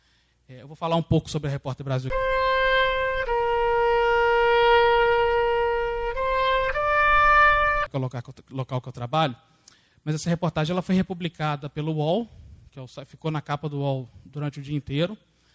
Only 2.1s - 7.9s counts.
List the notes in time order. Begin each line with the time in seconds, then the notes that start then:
2.10 C5
3.26 A#4
6.14 C5
6.73 D5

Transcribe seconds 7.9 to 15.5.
que é o local, local que eu trabalho, mas essa reportagem ela foi republicada pelo UOL, que é ficou na capa do UOL durante o dia inteiro,